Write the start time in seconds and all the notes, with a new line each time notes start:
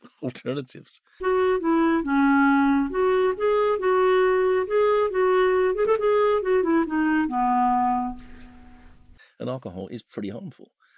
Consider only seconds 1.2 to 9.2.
1.20 F#4
1.59 E4
2.02 C#4
2.90 F#4
3.37 G#4
3.78 F#4
4.67 G#4
5.10 F#4
5.74 G#4
5.86 A4
5.98 G#4
6.42 F#4
6.62 E4
6.86 D#4
7.27 B3